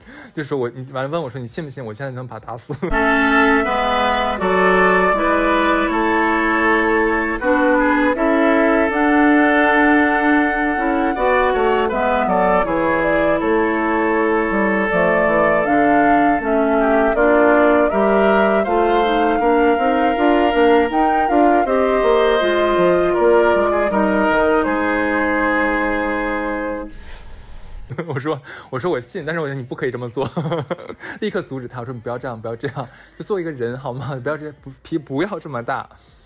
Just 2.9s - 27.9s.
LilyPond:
<<
  \new Staff \with { instrumentName = "flute" } { \time 4/4 \tempo 4 = 80 e''2 d''2 | cis''2 b'4 e''4 | fis''1 | e''8 d''8 cis''8 d''8 cis''2 |
d''4 f''4 e''4 d''4 | e''4 f''2. | g''8 f''8 dis''2 d''4 | dis''4 c''2. | }
  \new Staff \with { instrumentName = "oboe" } { \time 4/4 a'4 b'4 a'4 b'4 | a'2 fis'8 gis'8 a'4~ | a'2. d''8 cis''8 | b'8 a'8 gis'4 a'2~ |
a'2~ a'8 g'8 f'4 | ais'4 c''4 ais'2~ | ais'4 c''2 ais'8. gis'16 | ais'4 gis'2. | }
  \new Staff \with { instrumentName = "clarinet" } { \time 4/4 cis'4 b4 fis'4 e'4~ | e'2 d'4 e'4 | d'2~ d'8 e'8 fis'4 | b4 e'2. |
a4 d'4 cis'4 d'4 | g'4 f'8 dis'8 d'8 dis'8 f'8 d'8 | dis'8 f'8 g'4 f'2 | dis'1 | }
  \new Staff \with { instrumentName = "bassoon" } { \time 4/4 a4 gis4 fis4 gis4 | a2 b4 cis'4 | d'2~ d'8 cis'8 b8 a8 | gis8 fis8 e4 a4. g8 |
f8 e8 d4 a4 ais4 | g4 a4 ais8 c'8 d'8 ais8 | dis'8 d'8 c'8 ais8 gis8 f8 ais8 gis8 | g8 dis8 gis2. | }
>>